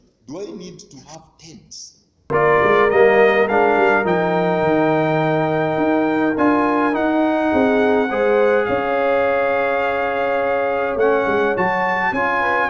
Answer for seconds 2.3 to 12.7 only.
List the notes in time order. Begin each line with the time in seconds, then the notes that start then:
2.30 A#3 F4 A#4 D5
2.63 G#3
2.90 G3 A#3 D#5
3.48 G#3 D4 F5
3.76 G3
4.04 F3 D#4 G5
4.61 D#3
5.77 D#4
6.37 D4 F4 G#5
6.92 D#4 F#5
7.51 C4 G#4
8.10 G#3 G#4 C5
8.65 C#4 C#5 F5
10.95 A3 C#4 F#5
11.26 G#3
11.56 F#3 F#4 A5
12.12 C#4 F4 G#5
12.39 B4